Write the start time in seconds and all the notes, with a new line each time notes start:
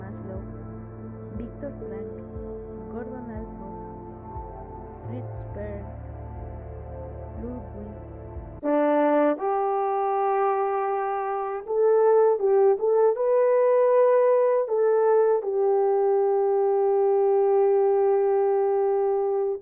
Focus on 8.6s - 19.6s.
8.62 D4
9.37 G4
11.66 A4
12.39 G4
12.79 A4
13.16 B4
14.68 A4
15.42 G4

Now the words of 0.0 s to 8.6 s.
Maslow, Víctor Frank, Gordon Alford, Fritz Perls, Ludwig,